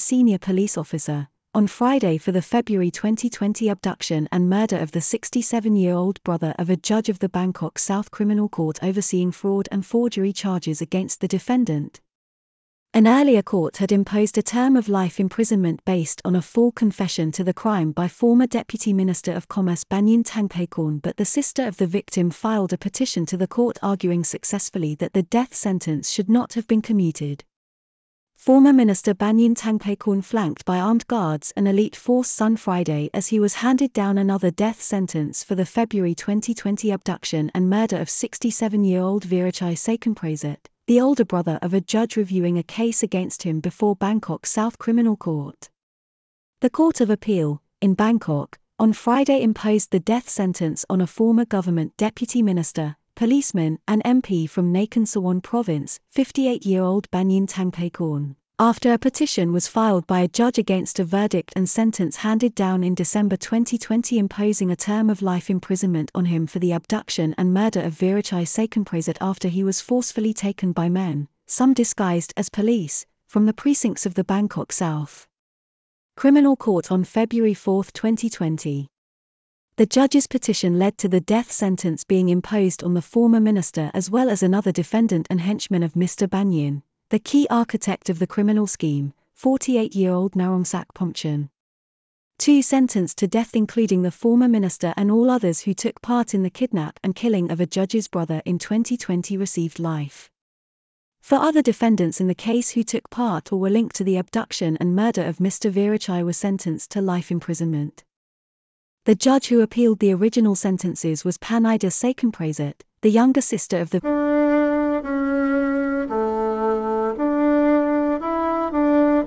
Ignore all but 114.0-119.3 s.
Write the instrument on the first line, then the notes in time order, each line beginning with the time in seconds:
bassoon
114.02 D4
115.02 C#4
116.09 A3
117.17 D4
118.20 E4
118.71 D4